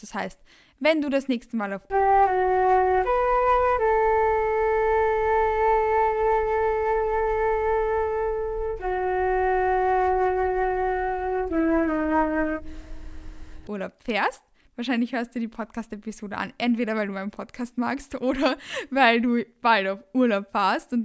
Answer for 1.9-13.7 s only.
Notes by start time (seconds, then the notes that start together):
1.90 G4
2.26 F#4
3.04 B4
3.78 A4
8.79 F#4
11.49 E4
11.86 D#4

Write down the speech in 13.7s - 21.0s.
Urlaub fährst, Wahrscheinlich hörst du die Podcast-Episode an, entweder weil du meinen Podcast magst oder weil du bald auf Urlaub fährst und